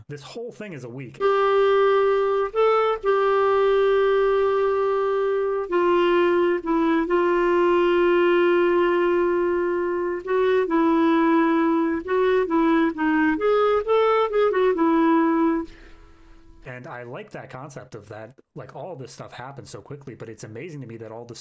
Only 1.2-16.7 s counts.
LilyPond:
\new Staff \with { instrumentName = "clarinet" } { \time 4/4 \tempo 4 = 133 g'2. a'4 | g'1~ | g'2 f'2 | e'4 f'2.~ |
f'1 | fis'4 e'2. | fis'4 e'4 dis'4 gis'4 | a'4 gis'8 fis'8 e'2 | }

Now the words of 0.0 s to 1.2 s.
This whole thing is a week.